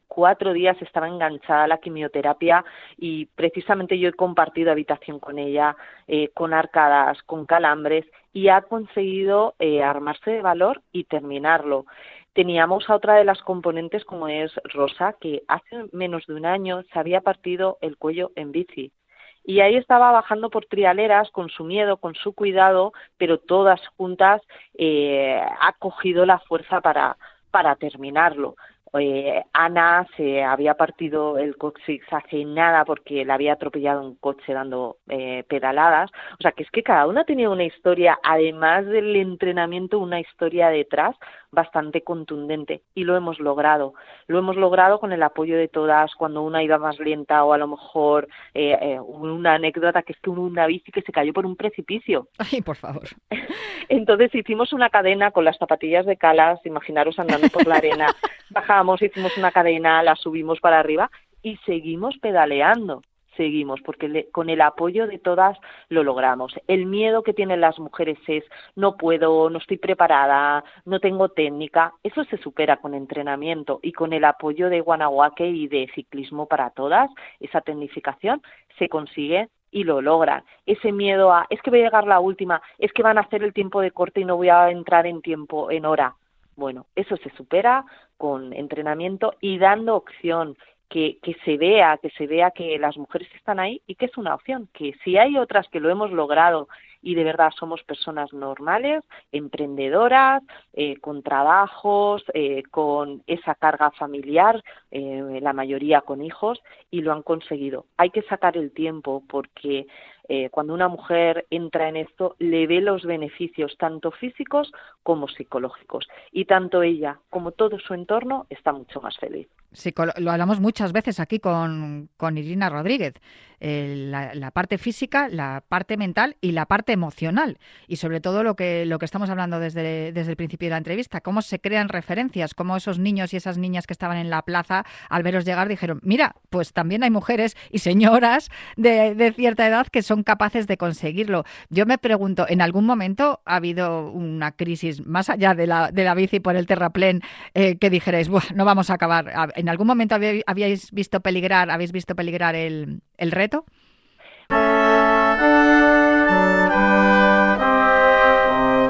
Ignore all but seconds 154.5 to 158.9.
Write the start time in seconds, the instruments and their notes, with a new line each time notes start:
154.50 bassoon A3, trombone C#4, oboe A4, clarinet E5
155.37 trombone D4, bassoon D4, clarinet F#5
156.25 bassoon F#3, clarinet A5
156.68 bassoon G3, oboe B4, clarinet G5
157.56 bassoon C4, trombone C4, oboe G4, clarinet D#5
158.47 bassoon C3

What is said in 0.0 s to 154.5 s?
cuatro días estaba enganchada a la quimioterapia y precisamente yo he compartido habitación con ella, eh, con arcadas, con calambres y ha conseguido eh, armarse de valor y terminarlo. Teníamos a otra de las componentes como es Rosa, que hace menos de un año se había partido el cuello en bici y ahí estaba bajando por trialeras con su miedo, con su cuidado, pero todas juntas eh, ha cogido la fuerza para, para terminarlo. Eh, Ana se había partido el coxis hace nada porque le había atropellado un coche dando eh, pedaladas. O sea, que es que cada una tenía una historia, además del entrenamiento, una historia detrás bastante contundente y lo hemos logrado. Lo hemos logrado con el apoyo de todas cuando una iba más lenta o a lo mejor eh, eh una anécdota que es que una bici que se cayó por un precipicio. Ay, por favor. Entonces hicimos una cadena con las zapatillas de calas, imaginaros andando por la arena. Bajamos, hicimos una cadena, la subimos para arriba y seguimos pedaleando seguimos, porque con el apoyo de todas lo logramos. El miedo que tienen las mujeres es no puedo, no estoy preparada, no tengo técnica. Eso se supera con entrenamiento y con el apoyo de Guanajuaque y de ciclismo para todas, esa tecnificación se consigue y lo logran. Ese miedo a es que voy a llegar la última, es que van a hacer el tiempo de corte y no voy a entrar en tiempo, en hora. Bueno, eso se supera con entrenamiento y dando opción que, se vea, que se vea que las mujeres están ahí y que es una opción, que si hay otras que lo hemos logrado y de verdad somos personas normales, emprendedoras, eh, con trabajos, eh, con esa carga familiar, eh, la mayoría con hijos, y lo han conseguido. Hay que sacar el tiempo porque cuando una mujer entra en esto, le ve los beneficios tanto físicos como psicológicos. Y tanto ella como todo su entorno está mucho más feliz. Lo hablamos muchas veces aquí con, con Irina Rodríguez. la, parte física, la parte mental y la parte emocional. Y sobre todo lo que, lo que estamos hablando desde, desde el principio de la entrevista, cómo se crean referencias, cómo esos niños y esas niñas que estaban en la plaza al veros llegar dijeron, mira, pues también hay mujeres y señoras de, de cierta edad que son capaces de conseguirlo. Yo me pregunto, ¿en algún momento ha habido una crisis más allá de la, de la bici por el terraplén eh, que dijerais, no vamos a acabar? ¿En algún momento habíais visto peligrar, habéis visto peligrar el, el reto?